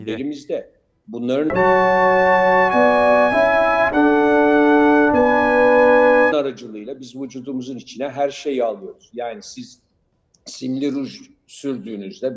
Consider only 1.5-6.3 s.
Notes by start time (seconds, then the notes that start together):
1.50 F#3 F#4 C#5 A5
2.71 B3 D5 G#5
3.31 C#4 E4 E5
3.92 D4 A4 F#5
5.12 B3 B4 G#5